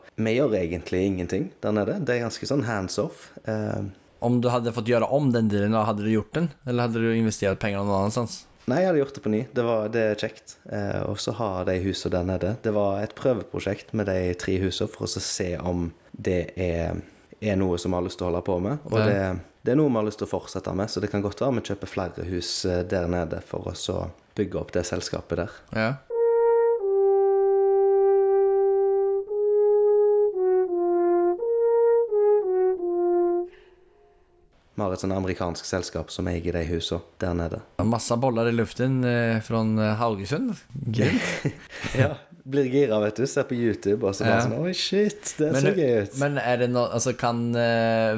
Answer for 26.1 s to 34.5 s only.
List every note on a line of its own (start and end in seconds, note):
26.10 26.79 A#4
26.79 29.26 G4
29.26 30.32 G#4
30.32 30.67 F#4
30.67 31.37 F4
31.38 32.08 A#4
32.08 32.41 G#4
32.41 32.77 F#4
32.77 33.48 F4